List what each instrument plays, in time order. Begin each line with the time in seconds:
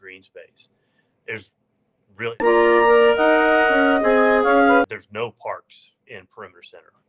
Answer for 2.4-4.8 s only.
2.40 bassoon A#3, clarinet F4 A#5, saxophone D5
2.86 clarinet A#4
3.16 bassoon D#4, saxophone D#5, clarinet F#5
3.69 bassoon C#4
4.01 bassoon C4, clarinet G#4 G#5
4.41 bassoon C#4, saxophone C#5, clarinet F5
4.67 saxophone B4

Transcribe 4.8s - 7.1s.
there's no parks in perimeter center.